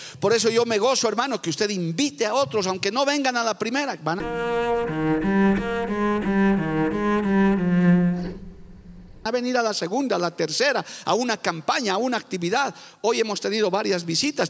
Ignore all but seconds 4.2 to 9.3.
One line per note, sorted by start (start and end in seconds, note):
4.20 4.87 A#3
4.88 5.21 D#3
5.23 5.57 G3
5.58 5.87 A#3
5.87 6.21 G#3
6.24 6.58 G3
6.58 6.91 D#3
6.91 7.23 G#3
7.23 7.56 G3
7.56 8.24 F3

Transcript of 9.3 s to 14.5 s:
a venir a la segunda, a la tercera, a una campaña, a una actividad. Hoy hemos tenido varias visitas,